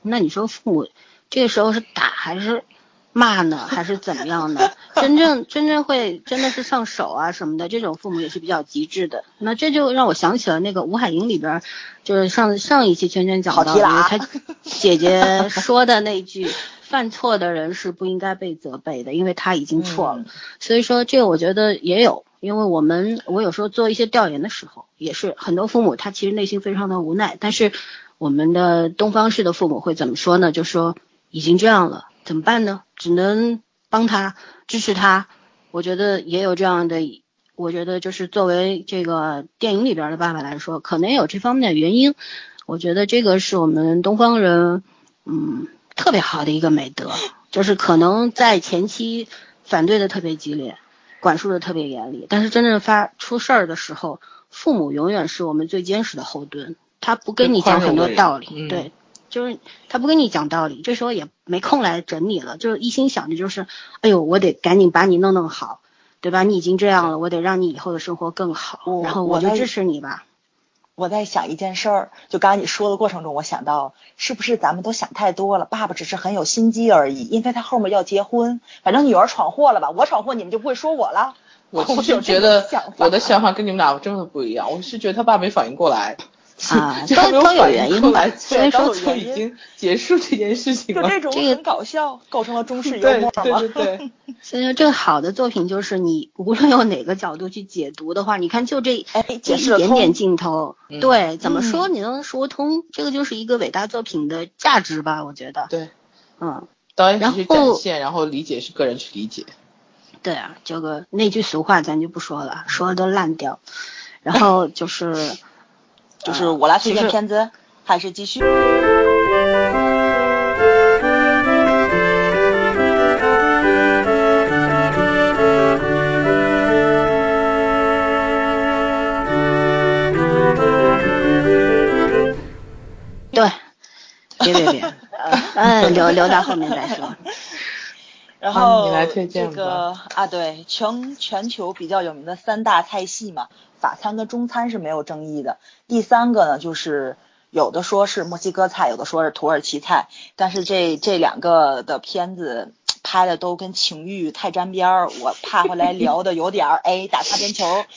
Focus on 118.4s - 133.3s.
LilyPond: <<
  \new Staff \with { instrumentName = "clarinet" } { \time 4/4 \tempo 4 = 138 c''2 d''4 e''4~ | e''4 f''4 g''4 e''4 | d''2 e''4 fis''4 | g''4 e''4 fis''8 e''8 d''4 |
e''4 d''4 e''2~ | e''1~ | e''4 d''2 g'4 | c''2 b'4 a'8 b'16 c''16 | }
  \new Staff \with { instrumentName = "trumpet" } { \time 4/4 g'4 a'8 c''4 b'8 c''4~ | c''2 d''4. c''8~ | c''4 b'8 a'8 g'4 a'4 | b'4 a'2.~ |
a'8 g'8 fis'4 b'4 a'4~ | a'1~ | a'2. g'8 fis'8 | e'4 a'8 fis'8 g'2 | }
  \new Staff \with { instrumentName = "cello" } { \time 4/4 e'2 g'2~ | g'4 a'4 d'4 e'8 g'8 | a'4 g'8 f'8 e'8 d'8 c'8 d'8~ | d'4 cis'4 d'8 cis'8 d'4 |
cis'4 d'2. | cis'1~ | cis'4 fis'2 b4 | c'4 d'2 e'8 c'8 | }
  \new Staff \with { instrumentName = "tuba" } { \time 4/4 c'8 b8 a4 g4 c'4 | b4 a4 b4 c'4 | f4 g4 c'8 b8 a4 | g4 a4 d4 fis4 |
a4 d4 g4 a4~ | a1~ | a4 d2 e4 | a8 g8 fis8 d8 g8 a8 c'8 a8 | }
>>